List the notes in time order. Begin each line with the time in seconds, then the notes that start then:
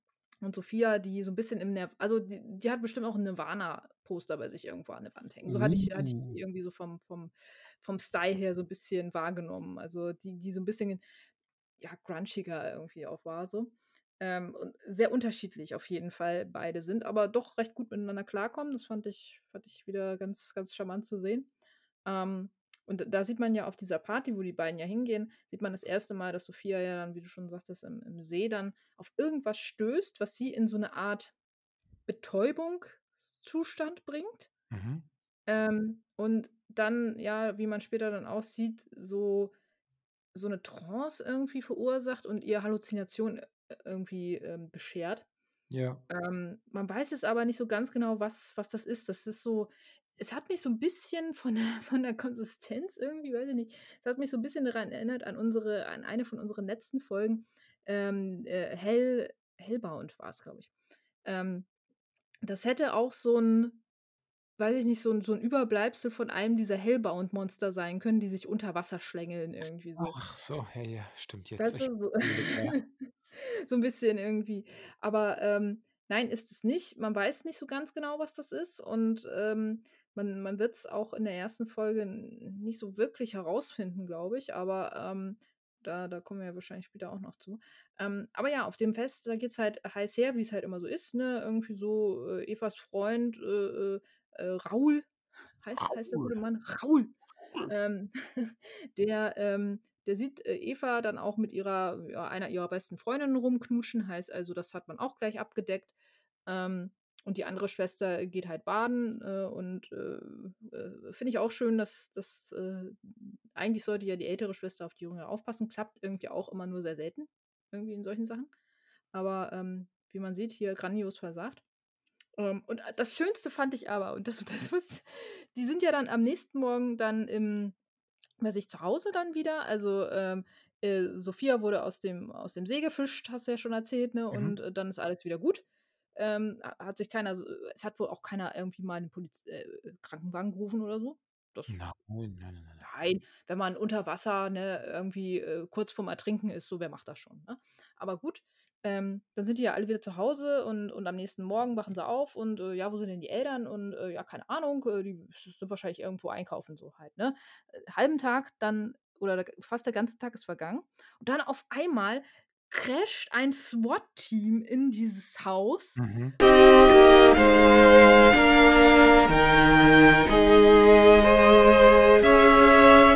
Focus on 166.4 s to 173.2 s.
166.40 C4 D#4 G4 D#5
166.91 A#3
167.33 G#3 C5 F5
168.32 A#3 D4 A#4
169.28 D#3 D#4 G5
170.29 G#3 G#4 D#5
171.23 G#4 C5
172.22 C#4 C#5 E5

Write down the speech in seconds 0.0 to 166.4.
Und Sophia, die so ein bisschen im Nerv, also die, die hat bestimmt auch ein Nirvana-Poster bei sich irgendwo an der Wand hängen. So hatte ich, hatte ich die uh. irgendwie so vom, vom, vom Style her so ein bisschen wahrgenommen. Also die, die so ein bisschen, ja, grunchiger irgendwie auch war so. Ähm, und sehr unterschiedlich auf jeden Fall beide sind, aber doch recht gut miteinander klarkommen. Das fand ich, fand ich wieder ganz, ganz charmant zu sehen. Ähm, und da sieht man ja auf dieser Party, wo die beiden ja hingehen, sieht man das erste Mal, dass Sophia ja dann, wie du schon sagtest, im, im See dann auf irgendwas stößt, was sie in so eine Art Betäubungszustand bringt. Mhm. Ähm, und dann, ja, wie man später dann aussieht, so, so eine Trance irgendwie verursacht und ihr Halluzination irgendwie ähm, beschert. Ja. Ähm, man weiß es aber nicht so ganz genau, was, was das ist. Das ist so, es hat mich so ein bisschen von der, von der Konsistenz irgendwie, weiß ich nicht, es hat mich so ein bisschen daran erinnert an unsere, an eine von unseren letzten Folgen. Ähm, äh, Hell, Hellbound war es, glaube ich. Ähm, das hätte auch so ein, weiß ich nicht, so ein, so ein Überbleibsel von einem dieser Hellbound-Monster sein können, die sich unter Wasser schlängeln irgendwie so. Ach so, hey, ja, stimmt jetzt. Weißt du, so, so ein bisschen irgendwie. Aber ähm, nein, ist es nicht. Man weiß nicht so ganz genau, was das ist. Und ähm, man, man wird es auch in der ersten Folge nicht so wirklich herausfinden, glaube ich. Aber ähm, da, da kommen wir ja wahrscheinlich später auch noch zu. Ähm, aber ja, auf dem Fest, da geht es halt heiß her, wie es halt immer so ist, ne? Irgendwie so äh, Evas Freund, äh, äh, äh Raul, heißt, Raul. heißt der gute Mann, Raul. Ähm, der, ähm, der sieht äh, Eva dann auch mit ihrer, einer ihrer besten Freundinnen rumknutschen, heißt also, das hat man auch gleich abgedeckt. Ähm, und die andere Schwester geht halt baden äh, und äh, äh, finde ich auch schön, dass das äh, eigentlich sollte ja die ältere Schwester auf die Junge aufpassen, klappt irgendwie auch immer nur sehr selten, irgendwie in solchen Sachen. Aber ähm, wie man sieht, hier grandios versagt. Ähm, und das Schönste fand ich aber, und das, das was, die sind ja dann am nächsten Morgen dann im, bei sich zu Hause dann wieder. Also ähm, äh, Sophia wurde aus dem, aus dem See gefischt, hast du ja schon erzählt, ne? Mhm. Und äh, dann ist alles wieder gut. Ähm, hat sich keiner, es hat wohl auch keiner irgendwie mal einen Poliz äh, Krankenwagen gerufen oder so. Das nein, nein, nein, nein. Nein, wenn man unter Wasser ne, irgendwie äh, kurz vorm Ertrinken ist, so wer macht das schon. Ne? Aber gut, ähm, dann sind die ja alle wieder zu Hause und, und am nächsten Morgen wachen sie auf und äh, ja, wo sind denn die Eltern? Und äh, ja, keine Ahnung, äh, die sind wahrscheinlich irgendwo einkaufen, so halt. Ne? Äh, halben Tag dann oder fast der ganze Tag ist vergangen. Und dann auf einmal crasht ein SWAT-Team in dieses Haus mhm.